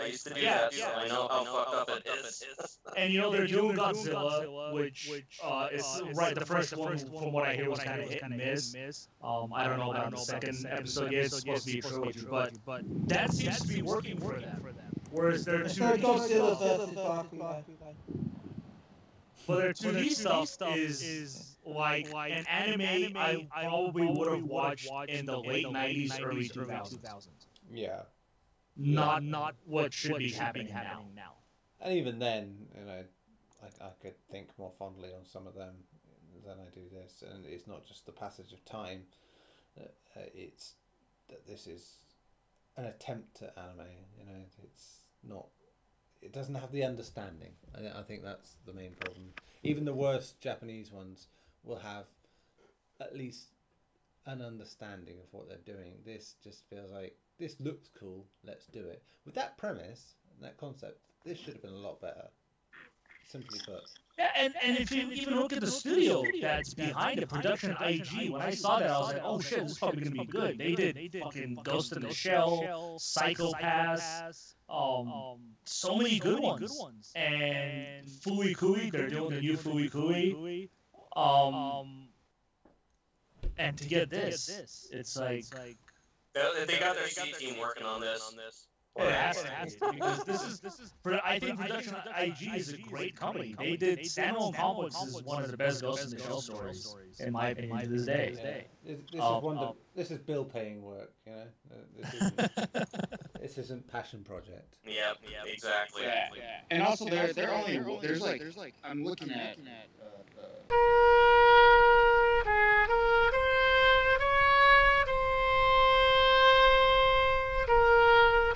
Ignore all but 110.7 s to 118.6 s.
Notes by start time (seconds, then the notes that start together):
110.70 A#4
112.45 G#4
112.88 A#4
113.32 C5
114.19 C#5
115.06 C5
117.67 A#4